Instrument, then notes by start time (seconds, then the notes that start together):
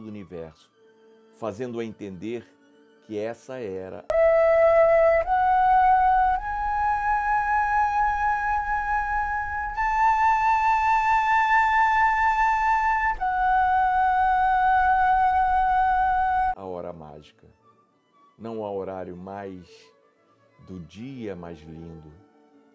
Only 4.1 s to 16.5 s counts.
flute
4.10 E5
5.24 F#5
6.36 G#5
9.75 A5
13.18 F#5